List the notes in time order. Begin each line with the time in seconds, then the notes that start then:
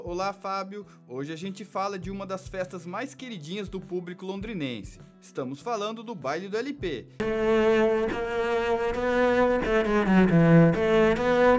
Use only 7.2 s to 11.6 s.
7.20 A3
8.12 A#3
8.94 B3
9.65 A3
9.85 G#3
10.06 F#3
10.30 E3
10.75 A3
11.17 B3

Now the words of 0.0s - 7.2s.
olá Fábio. Hoje a gente fala de uma das festas mais queridinhas do público londrinense. Estamos falando do Baile do LP,